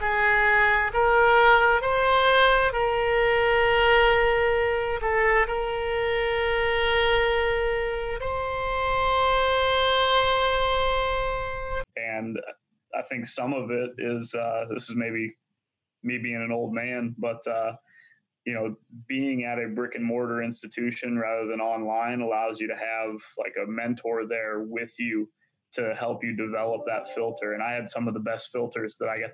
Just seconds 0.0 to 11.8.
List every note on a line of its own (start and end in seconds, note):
0.00 0.91 G#4
0.93 1.81 A#4
1.81 2.72 C5
2.72 5.00 A#4
5.01 5.46 A4
5.47 8.19 A#4
8.20 11.83 C5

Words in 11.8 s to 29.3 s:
and I think some of it is uh, this is maybe me being an old man, but uh, you know, being at a brick and mortar institution rather than online allows you to have like a mentor there with you to help you develop that filter. And I had some of the best filters that I got